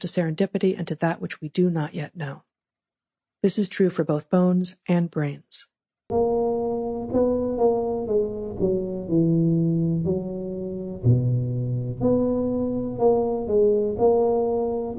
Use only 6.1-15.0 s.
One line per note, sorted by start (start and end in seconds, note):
6.10 7.08 A#3
7.12 7.58 B3
7.58 8.07 A#3
8.07 8.56 G#3
8.59 9.08 F#3
9.08 10.04 E3
10.04 11.03 F#3
11.04 12.01 B2
12.01 12.99 B3
12.99 13.47 A#3
13.47 13.96 G#3
13.98 14.97 A#3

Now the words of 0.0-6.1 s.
to serendipity and to that which we do not yet know. This is true for both bones and brains.